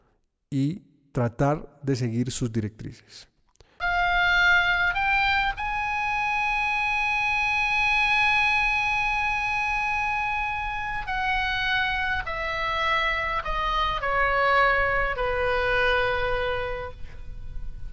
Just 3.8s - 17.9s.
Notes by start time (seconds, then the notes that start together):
3.80 F5
4.94 G5
5.57 G#5
11.06 F#5
12.26 E5
13.44 D#5
14.01 C#5
15.16 B4